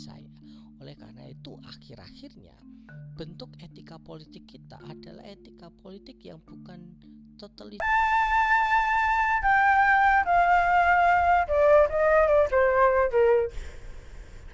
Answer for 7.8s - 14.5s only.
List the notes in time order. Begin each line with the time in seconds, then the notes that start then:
7.80 A5
9.42 G5
10.25 F5
11.47 D5
11.89 D#5
12.27 D5
12.51 C5
13.10 A#4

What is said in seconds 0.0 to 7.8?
saya. Oleh karena itu, akhir-akhirnya bentuk etika politik kita adalah etika politik yang bukan totally